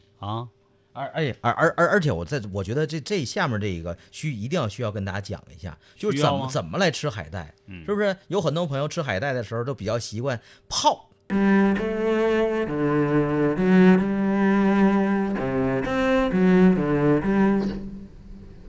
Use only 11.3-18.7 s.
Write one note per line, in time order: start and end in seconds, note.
11.30 11.75 G3
11.78 12.67 A3
12.67 13.56 D3
13.56 13.98 F#3
13.98 15.35 G3
15.38 15.84 C3
15.85 16.30 C4
16.31 16.76 F#3
16.76 17.22 D3
17.22 17.68 G3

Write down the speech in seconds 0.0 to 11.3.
啊，而而而而而而且我在我觉得这这下面这一个需一定要需要跟大家讲一下，就是怎么怎么来吃海带，嗯是不是？有很多朋友吃海带的时候都比较习惯泡，